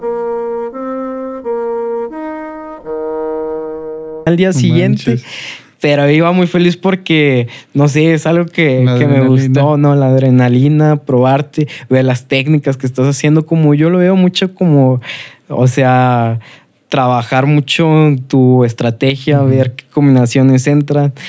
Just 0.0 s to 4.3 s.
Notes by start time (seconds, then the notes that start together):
0.00 A#3
0.71 C4
1.43 A#3
2.09 D#4
2.84 D#3